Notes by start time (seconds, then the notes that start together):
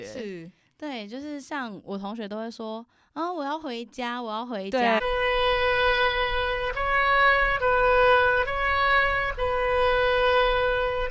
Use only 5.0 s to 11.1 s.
5.00 B4
6.75 C#5
7.60 B4
8.45 C#5
9.37 B4